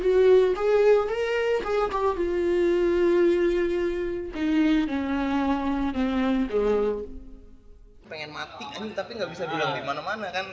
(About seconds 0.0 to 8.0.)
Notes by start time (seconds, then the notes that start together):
0.00 F#4
0.55 G#4
1.08 A#4
1.63 G#4
1.91 G4
2.15 F4
4.34 D#4
4.87 C#4
5.93 C4
6.49 G#3